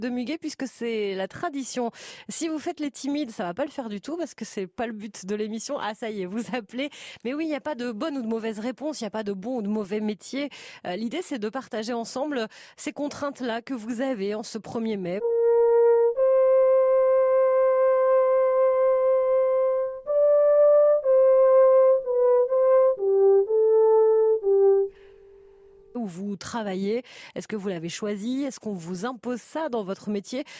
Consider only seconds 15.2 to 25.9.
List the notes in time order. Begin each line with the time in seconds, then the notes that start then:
15.20 A#4
16.15 C5
20.06 D5
21.03 C5
22.04 B4
22.48 C5
22.97 G4
23.46 A4
24.42 G4